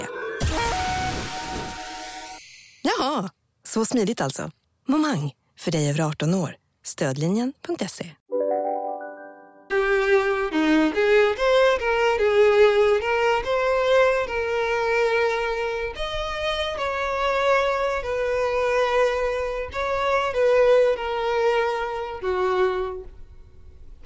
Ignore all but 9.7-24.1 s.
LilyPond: \new Staff \with { instrumentName = "violin" } { \time 4/4 \tempo 4 = 144 g'2 dis'4 gis'4 | c''4 ais'4 gis'2 | ais'4 c''2 ais'4~ | ais'2. dis''4~ |
dis''4 cis''2. | b'1 | cis''4. b'4. ais'4~ | ais'2 fis'2 | }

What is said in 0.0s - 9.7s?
är. Jaha, så smidigt alltså. Momang, för dig över 18 år. Stödlinjen.se.